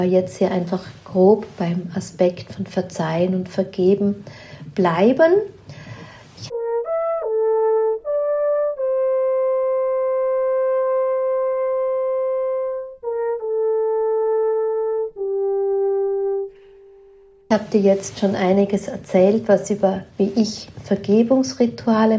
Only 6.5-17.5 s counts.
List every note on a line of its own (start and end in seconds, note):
6.50 6.84 A#4
6.84 7.22 E5
7.22 7.99 A4
8.04 8.77 D5
8.77 13.00 C5
13.02 13.39 A#4
13.39 15.12 A4
15.16 16.50 G4